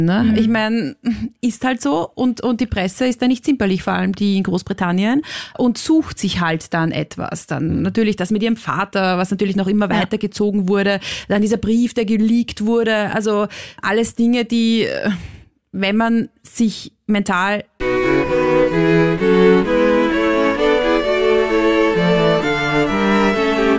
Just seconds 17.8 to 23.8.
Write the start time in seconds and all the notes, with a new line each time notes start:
17.80 B2 D#4 F#4 B4
18.02 C#3 E4
18.26 D#3 B3 F#4
18.71 E3 E4 G#4
19.18 F#3 C#4 F#4 A4
19.62 G#3 B3 E4 B4
20.12 A3 C#5
20.33 C#4
20.55 B3 D4 A4 D5
20.83 E4 G#4
21.01 A3 F#4 A4
21.49 E4 C#5
21.95 F3 A3 D5
22.16 E3
22.41 D3 D4 F5
22.85 G3 A#4 E5
23.34 A3 C#4 A4
23.56 G4